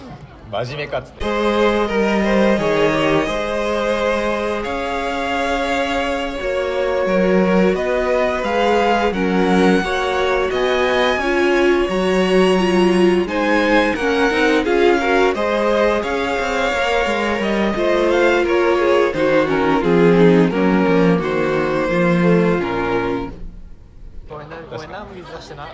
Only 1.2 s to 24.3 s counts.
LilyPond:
<<
  \new Staff \with { instrumentName = "violin" } { \time 4/4 \tempo 4 = 87 dis''1~ | dis''4 f''2~ f''8 cis''8~ | cis''4. dis''4 f''4 fis''8~ | fis''4. gis''2 ais''8~ |
ais''4. gis''4 fis''4 f''8~ | f''8 dis''4 f''2 dis''8~ | dis''8 f''8 cis''4 c''8 ais'8 gis'4 | ais'4 c''2 ais'4 | }
  \new Staff \with { instrumentName = "violin" } { \time 4/4 c''4 ais'8 c''8 cis''4 c''4~ | c''4 cis''2.~ | cis''8 ais'4 b'2 ais'8~ | ais'8 cis''4 dis''4 cis''4.~ |
cis''4. c''4 ais'4 gis'8 | ais'8 c''4 cis''2~ cis''8 | c''4 ais'8 gis'8 fis'4 f'8 dis'8 | cis'4 fis'4 f'2 | }
  \new Staff \with { instrumentName = "viola" } { \time 4/4 gis'4 ais'4 gis'8 g'8 gis'4~ | gis'2.~ gis'8 fis'8~ | fis'2~ fis'8 gis'4 cis'8~ | cis'8 fis'2 f'4 fis'8~ |
fis'8 f'4 dis'4 cis'8 dis'8 f'8 | fis'8 gis'2 ais'4. | f'2 dis'8 cis'8 c'4 | ais2~ ais8 a8 cis'4 | }
  \new Staff \with { instrumentName = "cello" } { \time 4/4 gis4 g4 dis4 gis4~ | gis4 cis'2~ cis'8 ais8~ | ais8 fis4 b4 gis4 fis8~ | fis8 ais4 b4 cis'4 fis8~ |
fis4. gis4 ais8 c'8 cis'8~ | cis'8 gis4 cis'8 c'8 ais8 gis8 g8 | a4 ais4 dis4 f4 | fis8 f8 dis4 f4 ais,4 | }
>>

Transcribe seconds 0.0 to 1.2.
真面目かっつって。